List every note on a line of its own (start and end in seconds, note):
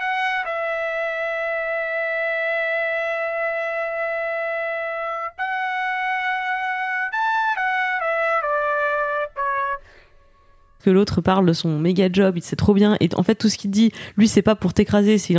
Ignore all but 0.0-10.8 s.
0.00 0.44 F#5
0.45 5.34 E5
5.38 7.11 F#5
7.11 7.56 A5
7.56 8.00 F#5
8.00 8.42 E5
8.42 9.31 D5
9.36 9.80 C#5